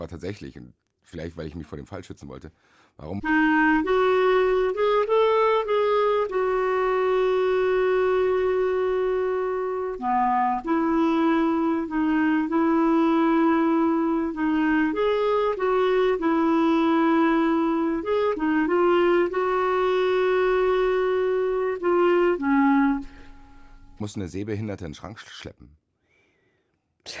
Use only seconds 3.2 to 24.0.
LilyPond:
\new Staff \with { instrumentName = "clarinet" } { \time 4/4 \tempo 4 = 97 dis'4 fis'4. gis'8 a'4 | gis'4 fis'2.~ | fis'2. b4 | e'2 dis'4 e'4~ |
e'2 dis'4 gis'4 | fis'4 e'2. | gis'8 dis'8 f'4 fis'2~ | fis'2 f'4 cis'4 | }